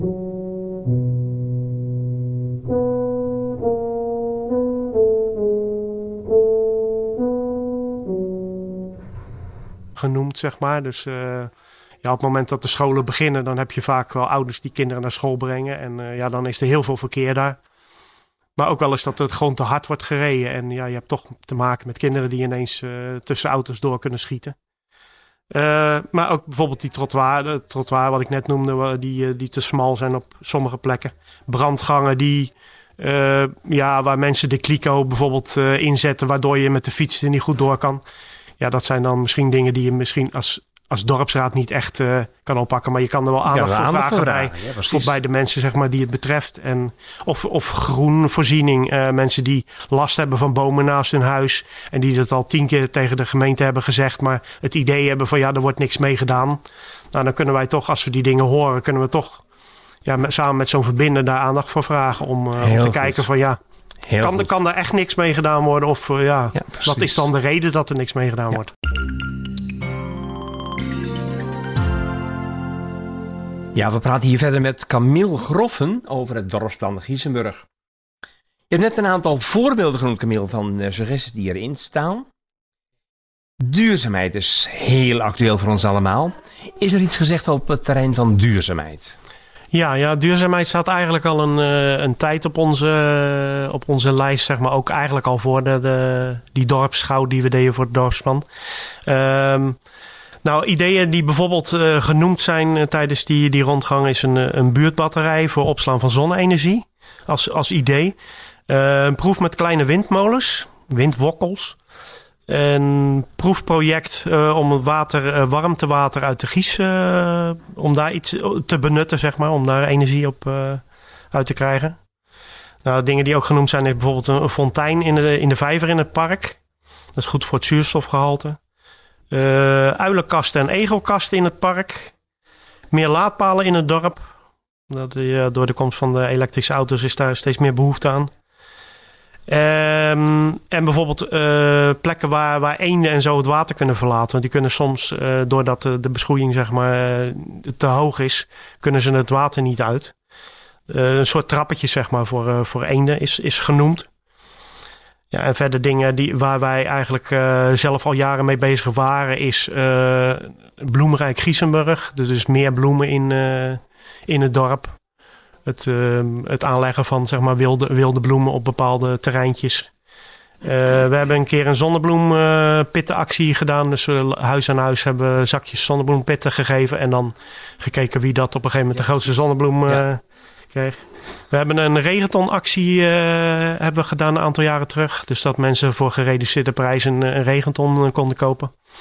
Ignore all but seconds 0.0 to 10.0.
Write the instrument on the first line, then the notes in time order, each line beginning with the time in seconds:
tuba
0.00 F#3
0.85 B2
2.68 B3
3.61 A#3
4.49 B3
4.93 A3
5.35 G#3
6.28 A3
7.17 B3
8.06 F#3